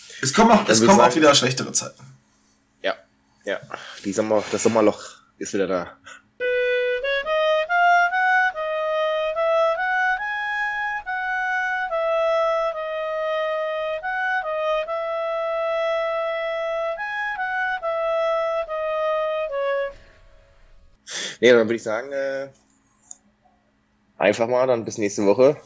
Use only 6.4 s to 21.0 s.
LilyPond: \new Staff \with { instrumentName = "clarinet" } { \time 4/4 \tempo 4 = 142 b'4. cis''8 dis''4 f''4 | fis''4 dis''2 e''4 | fis''4 gis''2 fis''4~ | fis''4 e''2 dis''4~ |
dis''2 fis''4 dis''4 | e''1~ | e''4 gis''4 fis''4 e''4~ | e''4 dis''2 cis''4 | }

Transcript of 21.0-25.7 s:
Nee, dann würde ich sagen, äh, einfach mal dann bis nächste Woche.